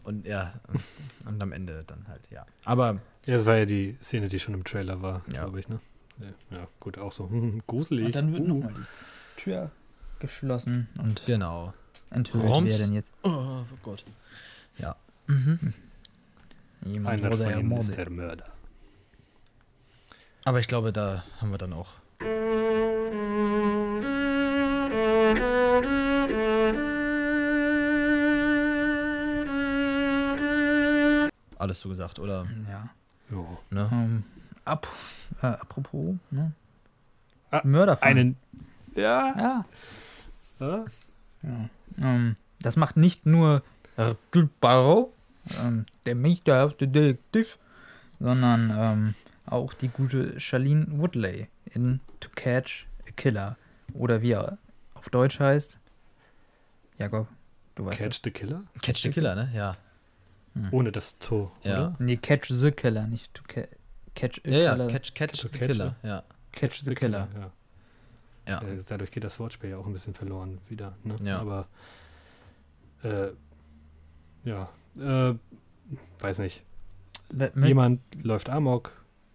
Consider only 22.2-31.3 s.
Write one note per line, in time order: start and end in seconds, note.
22.23 23.11 A3
23.11 24.02 G#3
24.02 24.90 C#4
24.90 25.36 A3
25.38 25.83 B3
25.83 26.29 C#4
26.31 26.74 A3
26.74 29.46 D4
29.46 30.37 C#4
30.38 31.29 D4